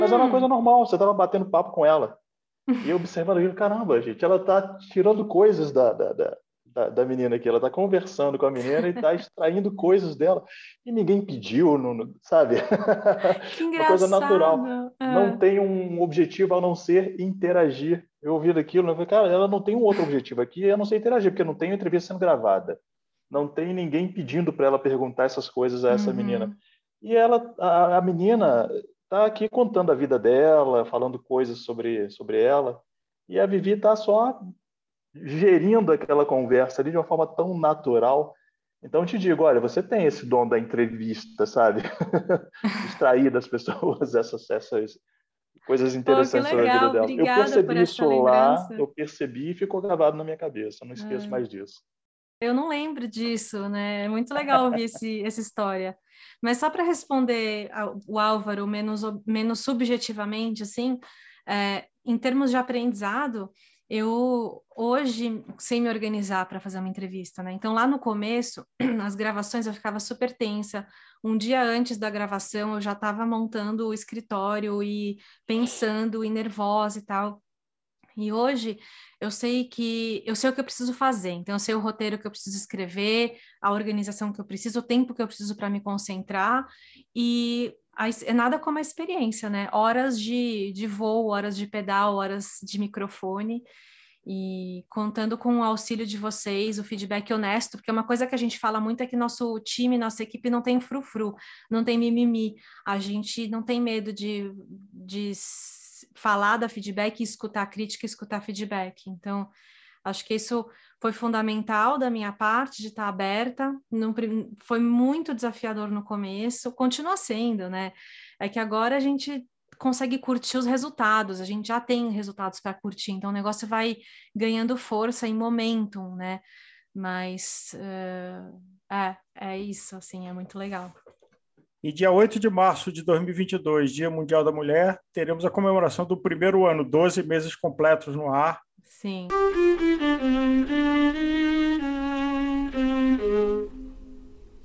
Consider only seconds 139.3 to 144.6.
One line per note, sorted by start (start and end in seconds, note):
139.30 139.53 G4
139.54 139.77 F4
139.79 139.99 E4
139.99 140.18 D4
140.18 140.64 C4
140.68 141.13 D4
141.13 141.79 D#4
141.79 142.70 C#4
142.73 143.18 C4
143.18 143.64 G#3